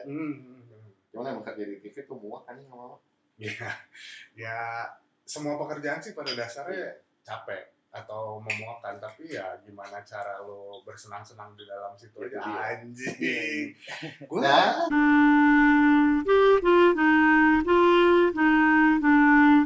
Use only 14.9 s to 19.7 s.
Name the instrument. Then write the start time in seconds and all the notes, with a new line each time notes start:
clarinet
14.90 D4
16.25 G4
16.62 F4
16.94 D#4
17.64 F4
18.33 D#4
18.99 D4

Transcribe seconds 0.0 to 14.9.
Hmm. hmm, hmm. cuman emang kerja di TV tuh muak kan sama ya ya semua pekerjaan sih pada dasarnya capek atau memuakkan tapi ya gimana cara lo bersenang-senang di dalam situ Itu aja anjing. Gue Nah,